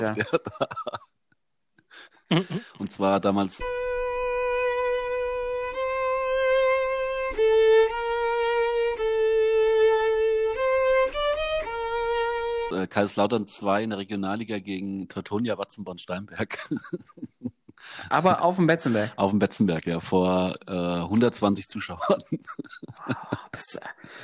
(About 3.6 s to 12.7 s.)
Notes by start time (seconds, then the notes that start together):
3.60 B4
5.73 C5
7.36 A4
7.89 A#4
8.97 A4
10.55 C5
11.13 D5
11.36 D#5
11.64 A#4